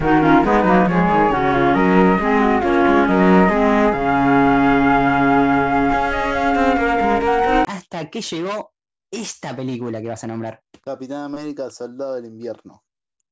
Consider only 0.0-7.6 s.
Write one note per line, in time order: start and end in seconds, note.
0.00 0.43 D#3
0.00 0.21 D#4
0.00 0.22 F#4
0.00 0.44 A#4
0.21 0.43 C#4
0.21 0.44 F4
0.43 0.64 G#3
0.43 0.65 B3
0.43 0.88 D#4
0.43 0.87 B4
0.64 0.86 F#3
0.64 0.88 A#3
0.86 1.08 F3
0.86 1.30 G#3
0.86 1.31 G#4
0.86 1.73 C#5
1.10 1.32 D#3
1.30 1.74 C#3
1.30 2.17 C#4
1.30 1.53 F#4
1.53 1.74 F4
1.73 2.18 F#3
1.73 2.18 A#4
1.73 2.61 D#5
2.18 2.62 G#3
2.18 2.62 C4
2.18 2.40 G#4
2.40 2.61 F#4
2.61 2.85 A#3
2.61 3.50 C#4
2.61 3.05 F4
2.61 3.06 C#5
2.87 3.08 G#3
3.06 3.49 F#3
3.06 3.49 A#4
3.06 3.92 D#5
3.49 3.92 G#3
3.49 3.92 C4
3.49 6.77 G#4
3.92 5.90 C#3
3.92 7.43 C#4
3.92 6.11 F5
5.92 6.55 C#4
6.11 6.33 D#5
6.33 7.21 F5
6.55 6.76 C4
6.76 6.98 A#3
6.76 7.65 A#4
7.00 7.21 G#3
7.21 7.43 A#3
7.21 7.65 F#5
7.44 7.65 C4
7.44 7.65 D#4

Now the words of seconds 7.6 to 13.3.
hasta que llegó esta película que vas a nombrar. Capitán América, Soldado del Invierno.